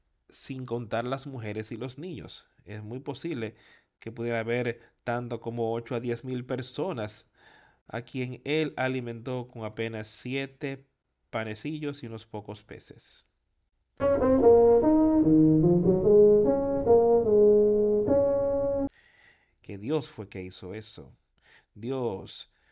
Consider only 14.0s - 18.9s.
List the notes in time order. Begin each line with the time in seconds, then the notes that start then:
14.00 C#4
14.20 C4
14.41 A#3
14.82 D#4
15.22 D#3
15.62 F3
15.85 F#3
16.03 G#3
16.44 C#4
16.86 A#3
17.24 G#3
18.07 C#4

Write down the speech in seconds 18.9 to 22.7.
Que Dios fue que hizo eso. Dios